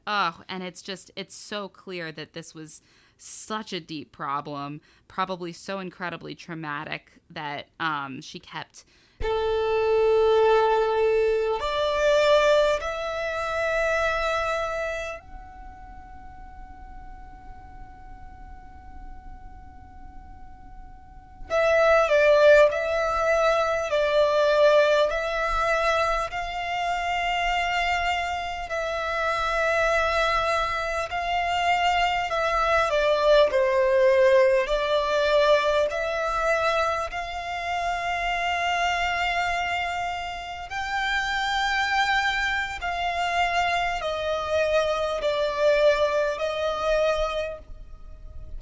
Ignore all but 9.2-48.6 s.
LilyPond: \new Staff \with { instrumentName = "violin" } { \time 4/4 \tempo 4 = 50 a'2 d''4 e''4~ | e''4 fis''2.~ | fis''2~ fis''16 e''8 d''8 e''8.~ | e''16 d''4 e''4 f''4.~ f''16~ |
f''16 e''2 f''4 e''8 d''16~ | d''16 c''4 d''4 e''4 f''8.~ | f''2~ f''16 g''4.~ g''16 | f''4 dis''4 d''4 dis''4 | }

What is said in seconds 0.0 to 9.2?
Oh, and it's just it's so clear that this was such a deep problem, probably so incredibly traumatic that um, she kept